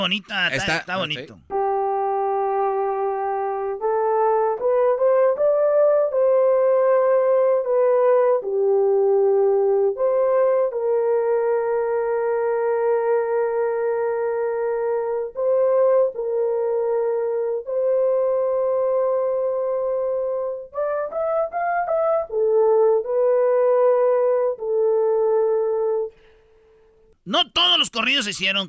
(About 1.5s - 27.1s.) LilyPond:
\new Staff \with { instrumentName = "horn" } { \time 4/4 \tempo 4 = 78 g'2. a'4 | b'8 c''8 d''4 c''2 | b'4 g'2 c''4 | ais'1~ |
ais'2 c''4 ais'4~ | ais'4 c''2.~ | c''4 d''8 e''8 f''8 e''8 a'4 | b'2 a'2 | }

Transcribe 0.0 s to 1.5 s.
bonita, está, Está- está bonito.